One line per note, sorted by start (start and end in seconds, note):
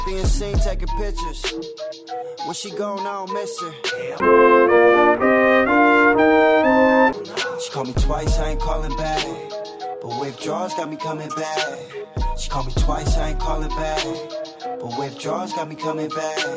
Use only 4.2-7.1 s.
4.20 4.71 A3
4.20 4.68 C4
4.20 5.17 F4
4.20 4.67 C5
4.67 4.92 A#3
4.67 5.19 A#3
4.67 5.15 D5
4.92 5.16 D4
5.19 5.66 C4
5.19 5.67 G4
5.19 5.67 C5
5.19 5.66 D#5
5.66 6.14 D4
5.66 6.13 F4
5.66 6.63 A#4
5.66 6.14 F5
6.13 7.10 D#4
6.13 6.63 D#4
6.13 6.63 G5
6.63 7.11 C4
6.63 7.12 C5
6.63 7.12 A5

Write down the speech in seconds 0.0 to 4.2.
Being seen taking pictures. When she gone, I don't miss her.